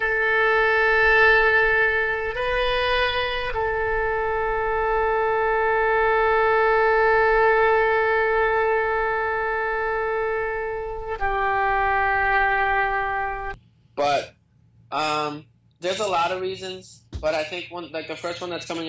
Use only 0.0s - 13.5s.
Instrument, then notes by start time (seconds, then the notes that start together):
oboe
0.00 A4
2.35 B4
3.53 A4
11.19 G4